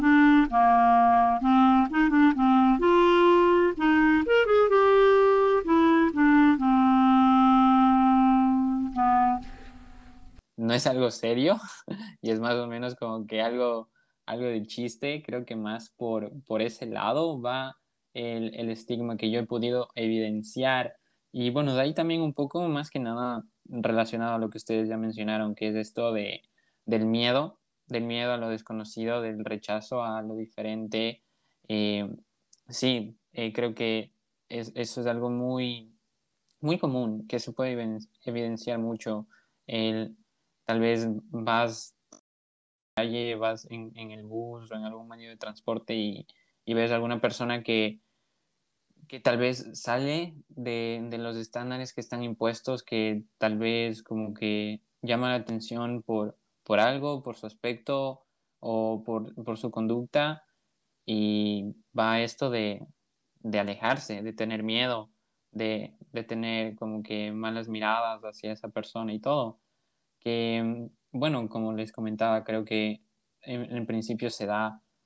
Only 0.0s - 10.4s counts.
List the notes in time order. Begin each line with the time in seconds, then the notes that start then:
0.00 D4
0.50 A#3
1.40 C4
1.90 D#4
2.09 D4
2.34 C4
2.79 F4
3.77 D#4
4.26 A#4
4.45 G#4
4.69 G4
5.64 E4
6.13 D4
6.57 C4
8.92 B3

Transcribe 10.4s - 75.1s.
no es algo serio y es más o menos como que algo, algo de chiste, creo que más por, por ese lado va el, el estigma que yo he podido evidenciar. Y bueno, de ahí también un poco más que nada relacionado a lo que ustedes ya mencionaron, que es esto de, del miedo, del miedo a lo desconocido, del rechazo a lo diferente. Eh, sí, eh, creo que es, eso es algo muy, muy común, que se puede evidenciar mucho. El, tal vez vas calle, vas en, el bus o en algún medio de transporte y, ves a alguna persona que, que tal vez sale de, los estándares que están impuestos, que tal vez como que llama la atención por, por algo, por su aspecto o por, por su conducta y va esto de, de alejarse, de tener miedo, de, de, tener como que malas miradas hacia esa persona y todo. Que, bueno, como les comentaba, creo que en, en principio se da